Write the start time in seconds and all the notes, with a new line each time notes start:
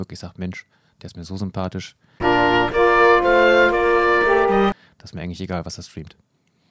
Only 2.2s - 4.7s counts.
2.20 A#2 D4 F4 A#4
2.72 A#3 F4 A#4 D5
3.21 A3 C5 F5
3.69 A#3 A#4 D5
4.23 A3 G4
4.48 G3 D#5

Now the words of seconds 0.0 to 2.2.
wirklich sagt, Mensch, der ist mir so sympathisch,